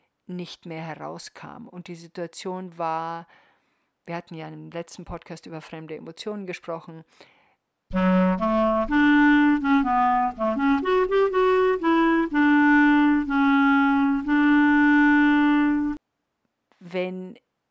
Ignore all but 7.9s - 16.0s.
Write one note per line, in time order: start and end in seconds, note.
7.92 8.38 F#3
8.38 8.87 A3
8.88 9.61 D4
9.61 9.83 C#4
9.83 10.32 B3
10.37 10.56 A3
10.56 10.80 C#4
10.82 11.06 F#4
11.08 11.29 G4
11.29 11.78 F#4
11.79 12.28 E4
12.31 13.26 D4
13.26 14.23 C#4
14.24 15.95 D4